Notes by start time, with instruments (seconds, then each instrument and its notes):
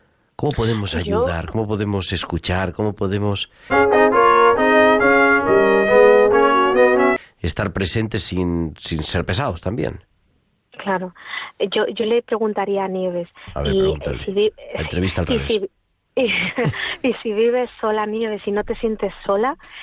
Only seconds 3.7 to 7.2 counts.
3.70 trombone C#4, tuba C#4, horn G#4, trumpet F5
3.91 tuba C4, trombone D#4, trumpet D#5
4.11 tuba A#3, trombone F4, horn A#4, trumpet C#5
4.56 tuba C4, trombone D#4, horn G#4, trumpet D#5
4.99 trombone C#4, tuba C#4, trumpet F5
5.42 tuba G3, horn A#4, trumpet D#5
5.86 tuba G#3, trombone B3, horn G#4
6.30 tuba A#3, trombone C#4, trumpet C#5
6.52 horn F#4
6.72 tuba B3, trombone B3, trumpet D#5
6.94 trombone C#4, trumpet E5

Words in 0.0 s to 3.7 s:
¿Cómo podemos ayudar? ¿Cómo podemos escuchar? ¿Cómo podemos